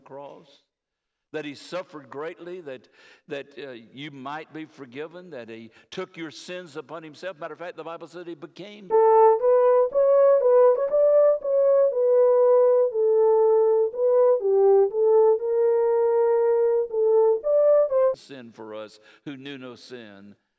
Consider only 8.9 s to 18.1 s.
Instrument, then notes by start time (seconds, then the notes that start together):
horn
8.90 A4
9.40 B4
9.92 C#5
10.40 B4
10.75 C#5
10.90 D5
11.41 C#5
11.91 B4
12.91 A4
13.92 B4
14.40 G4
14.90 A4
15.39 A#4
16.90 A4
17.43 D5
17.89 C5